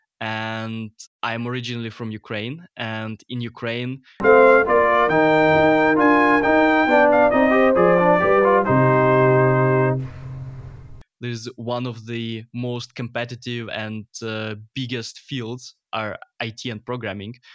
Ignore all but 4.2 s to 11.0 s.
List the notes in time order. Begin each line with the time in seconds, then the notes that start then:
4.20 A3 C4 C5 F5
4.65 A#3 F4 A#4 D5
5.07 D#3 D#4 G5
5.54 D#4
5.95 D4 F4 G#5
6.42 D#4 G5
6.86 B3 D4 D5
7.11 F5
7.30 C4 D#4 D#5
7.50 G4 C5
7.75 F3 G#4 D5
7.99 D4
8.19 G3 G4 B4
8.43 F4
8.64 C3 D#4 G4 C5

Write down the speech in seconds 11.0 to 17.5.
there's one of the most competitive and uh, biggest fields are IT and programming.